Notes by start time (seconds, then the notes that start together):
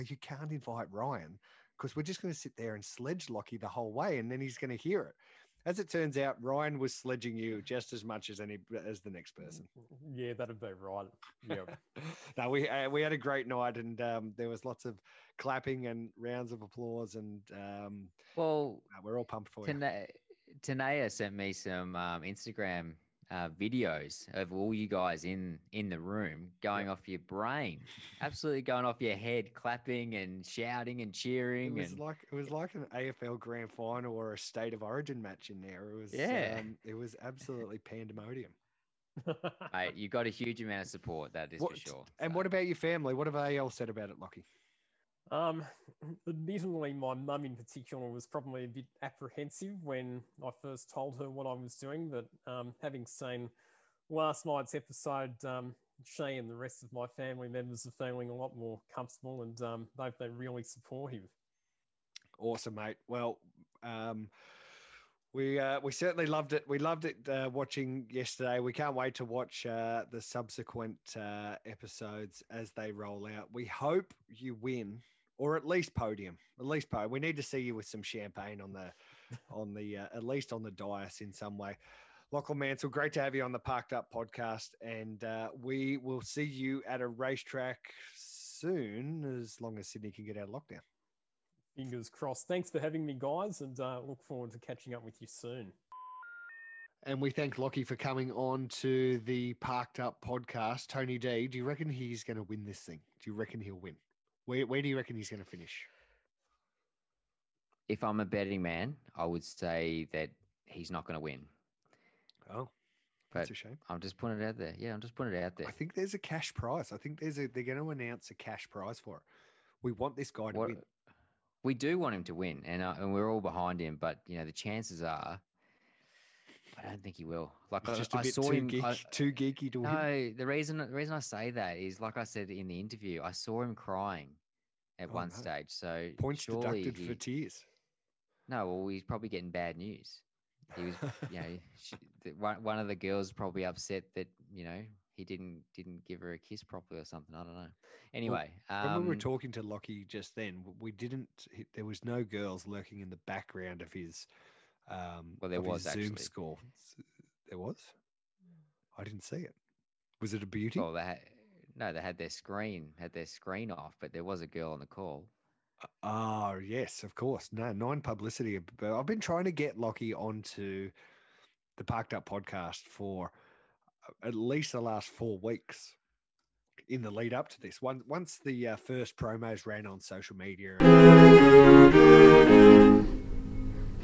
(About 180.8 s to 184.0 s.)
180.80 E3 C4 G#4
181.36 C#3 C#4
181.63 F4
181.90 D#3 A#3 D#4 G4
182.46 G#2 C4 G#4